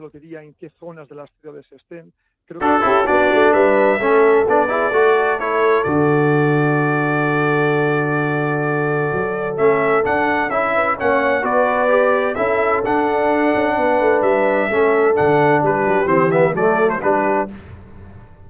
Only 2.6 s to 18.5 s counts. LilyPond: <<
  \new Staff \with { instrumentName = "trumpet" } { \time 4/4 \tempo 4 = 129 a'4 d''4 e''2 | d''2 cis''4 d''4~ | d''1~ | d''2. e''4 |
fis''4 e''4 fis''4 d''4~ | d''4 e''4 fis''2~ | fis''4 e''2 fis''4 | b'4 c''8 e''8 d''8. c''16 b'4 | }
  \new Staff \with { instrumentName = "horn" } { \time 4/4 fis'8 g'8 fis'4 b'4 a'4~ | a'8 gis'8 a'2.~ | a'1~ | a'1~ |
a'4. b'8 cis''4 b'4~ | b'4 a'2. | b'2 a'2 | g'2 a'4 g'4 | }
  \new Staff \with { instrumentName = "trombone" } { \time 4/4 d'8 e'8 d'2 cis'4 | d'8 e'8 fis'4 e'4 fis'4~ | fis'1~ | fis'2. cis'4 |
d'4 e'4 cis'4 fis'4 | g'4 e'4 d'2~ | d'2 cis'4 d'4~ | d'4 c'8 b8 a4 d'4 | }
  \new Staff \with { instrumentName = "tuba" } { \time 4/4 d'8 cis'8 b8 a8 g4 a4 | b4 a2 d4~ | d1~ | d2 fis4 a4 |
d'4 cis'4 ais4 b4~ | b4 cis'4 d'4. cis'8 | b8 a8 g4 a4 d4 | g8 fis8 e4 fis4 g4 | }
>>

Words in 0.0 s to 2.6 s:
lotería en qué zonas de las ciudades estén. Creo